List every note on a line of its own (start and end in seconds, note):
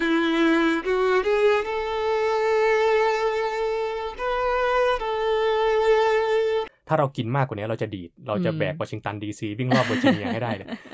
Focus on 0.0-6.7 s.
0.00 0.83 E4
0.84 1.23 F#4
1.23 1.64 G#4
1.64 4.14 A4
4.18 4.98 B4
4.98 6.65 A4